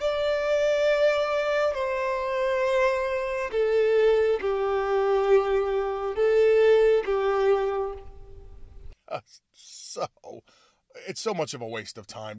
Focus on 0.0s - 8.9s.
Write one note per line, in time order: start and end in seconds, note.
0.00 1.74 D5
1.74 3.51 C5
3.51 4.39 A4
4.41 6.15 G4
6.15 7.03 A4
7.05 7.93 G4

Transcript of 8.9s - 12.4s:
just so it's so much of a waste of time.